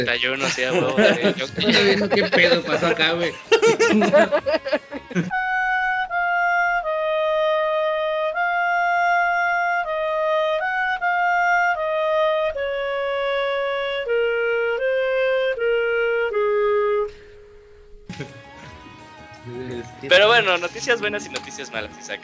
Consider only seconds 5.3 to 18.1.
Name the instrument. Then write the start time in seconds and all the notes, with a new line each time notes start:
clarinet
5.30 F#5
6.09 F5
6.83 D#5
8.33 F5
9.84 D#5
10.60 F#5
11.00 F5
11.75 D#5
12.54 C#5
14.06 A#4
14.78 C5
15.56 A#4
16.31 G#4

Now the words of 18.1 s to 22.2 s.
Pero bueno, noticias buenas y noticias malas, Isaac.